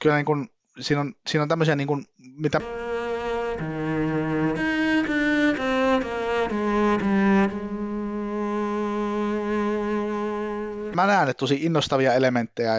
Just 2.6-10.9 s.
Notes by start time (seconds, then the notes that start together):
2.60 A#3
3.59 D#3
4.56 D#4
5.07 D4
5.57 C4
6.01 A#3
6.50 G#3
7.01 G3
7.49 G#3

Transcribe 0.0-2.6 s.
kyllä niin kun siinä on, siinä on tämmöisiä, niin kuin, mitä